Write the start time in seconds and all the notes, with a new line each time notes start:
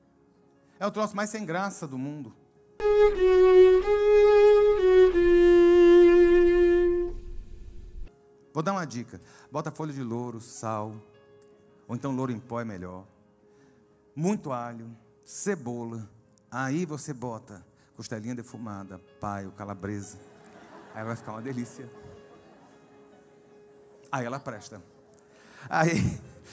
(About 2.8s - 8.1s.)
2.80 G#4
3.16 F#4
3.82 G#4
4.77 F#4
5.12 F4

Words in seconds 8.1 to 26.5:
Vou dar uma dica: bota folha de louro, sal, ou então louro em pó é melhor. Muito alho, cebola. Aí você bota costelinha defumada, paio, calabresa. Aí vai ficar uma delícia. Aí ela presta. Aí,